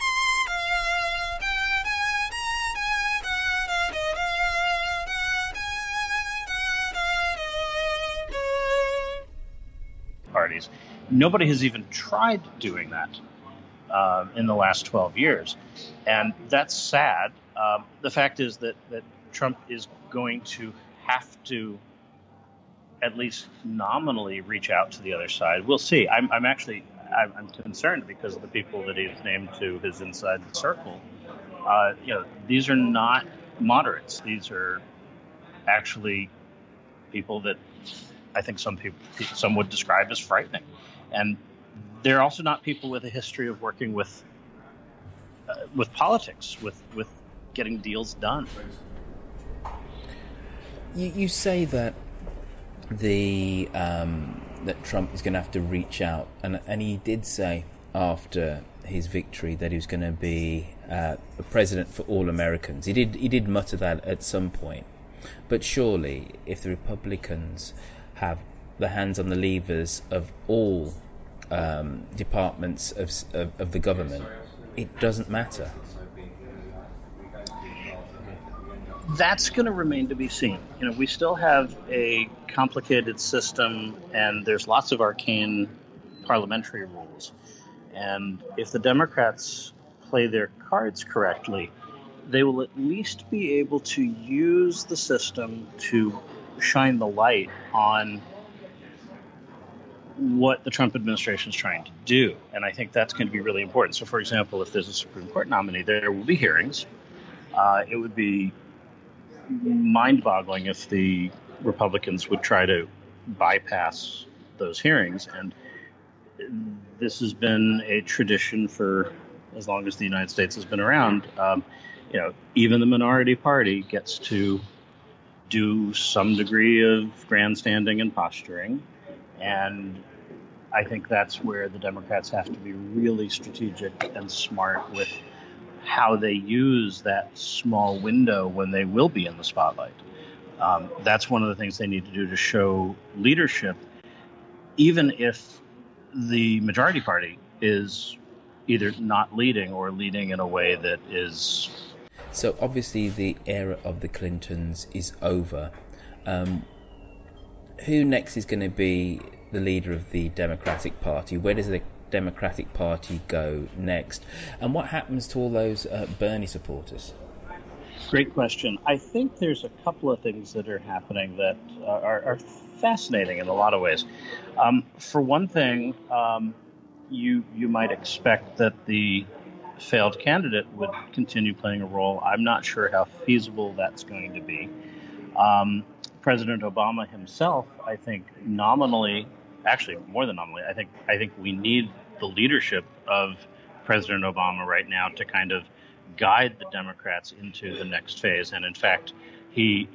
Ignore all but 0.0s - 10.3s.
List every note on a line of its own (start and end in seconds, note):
0.00 0.46 C6
0.47 1.39 F5
1.41 1.84 G5
1.84 2.30 G#5
2.31 2.75 A#5
2.75 3.21 G#5
3.23 3.68 F#5
3.68 3.91 F5
3.92 4.15 D#5
4.15 5.06 F5
5.06 5.52 F#5
5.54 6.46 G#5
6.46 6.93 F#5
6.93 7.36 F5
7.36 8.28 D#5
8.32 9.24 C#5